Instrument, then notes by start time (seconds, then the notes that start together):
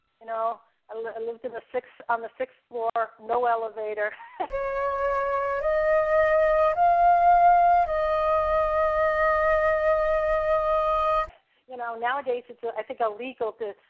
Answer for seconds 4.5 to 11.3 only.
flute
4.50 C#5
5.61 D#5
6.74 F5
7.86 D#5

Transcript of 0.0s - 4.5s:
you know, I, li- I lived in the sixth on the sixth floor, no elevator.